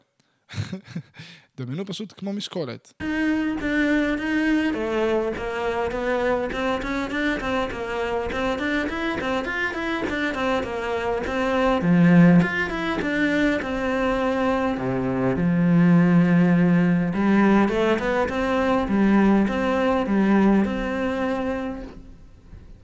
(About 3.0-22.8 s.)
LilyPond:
\new Staff \with { instrumentName = "cello" } { \time 4/4 \tempo 4 = 102 dis'4 d'4 dis'4 a4 | ais4 b4 c'8 cis'8 d'8 c'8 | ais4 c'8 d'8 e'8 c'8 f'8 e'8 | d'8 c'8 ais4 c'4 f4 |
f'8 e'8 d'4 c'2 | c4 f2. | g4 a8 b8 c'4 g4 | c'4 g4 c'2 | }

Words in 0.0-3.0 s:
דמיינו פשוט כמו משקולת.